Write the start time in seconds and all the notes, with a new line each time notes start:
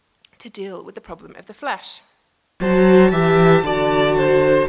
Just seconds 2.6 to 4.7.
2.60 F#3 F#4 C5 A5
3.11 E3 G4 E5
3.62 D3 F#4 D5
4.16 C5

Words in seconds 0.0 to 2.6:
to deal with the problem of the flesh.